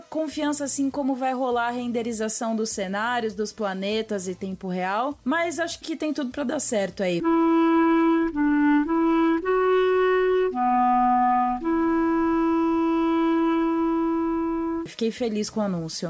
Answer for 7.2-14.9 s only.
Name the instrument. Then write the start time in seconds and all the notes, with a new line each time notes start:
clarinet
7.20 E4
8.32 D4
8.85 E4
9.42 F#4
10.50 B3
11.60 E4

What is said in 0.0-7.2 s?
confiança assim como vai rolar a renderização dos cenários, dos planetas e tempo real, mas acho que tem tudo pra dar certo aí.